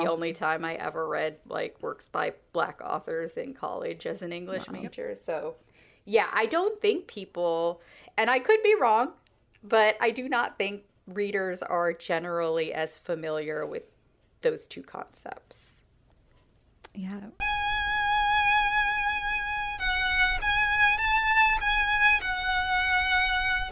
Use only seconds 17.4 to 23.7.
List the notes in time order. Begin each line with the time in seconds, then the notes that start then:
17.40 G#5
19.78 F#5
20.41 G#5
20.98 A5
21.60 G#5
22.21 F#5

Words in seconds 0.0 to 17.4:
the only time i ever read like works by black authors in college as an english wow. major so yeah i don't think people and i could be wrong but i do not think readers are generally as familiar with those two concepts. Yeah.